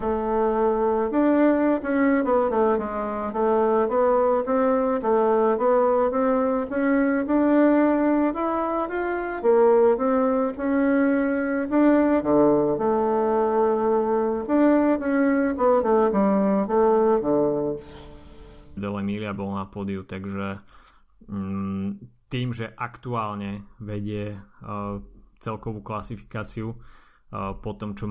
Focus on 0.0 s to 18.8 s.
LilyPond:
\new Staff \with { instrumentName = "bassoon" } { \time 4/4 \tempo 4 = 108 a2 d'4~ d'16 cis'8. | b8 a8 gis4 a4 b4 | c'4 a4 b4 c'4 | cis'4 d'2 e'4 |
f'4 ais4 c'4 cis'4~ | cis'4 d'4 d4 a4~ | a2 d'4 cis'4 | b8 a8 g4 a4 d4 | }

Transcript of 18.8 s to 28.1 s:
dell'Emilia bol na pódiu, takže um, tým, že aktuálne vedie uh, celkovú klasifikáciu po tom, čo